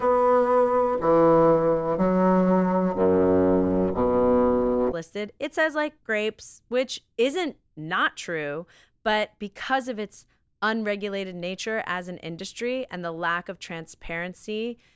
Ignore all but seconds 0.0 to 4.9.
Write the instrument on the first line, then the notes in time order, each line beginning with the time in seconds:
bassoon
0.00 B3
1.00 E3
1.97 F#3
2.94 F#2
3.93 B2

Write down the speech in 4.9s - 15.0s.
listed, it says like grapes, which isn't not true, but because of its unregulated nature as an industry and the lack of transparency